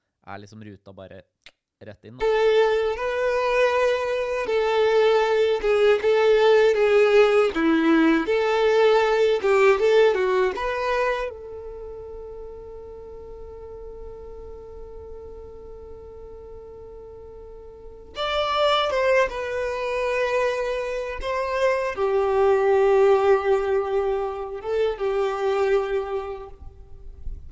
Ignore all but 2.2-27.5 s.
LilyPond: \new Staff \with { instrumentName = "violin" } { \time 4/4 \tempo 4 = 79 a'4 b'2 a'4~ | a'8 gis'8 a'4 gis'4 e'4 | a'4. g'8 a'8 fis'8 b'4 | a'1~ |
a'1~ | a'4 d''4 c''8 b'4.~ | b'4 c''4 g'2~ | g'4. a'8 g'2 | }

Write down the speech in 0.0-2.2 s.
er liksom ruta bare rett inn.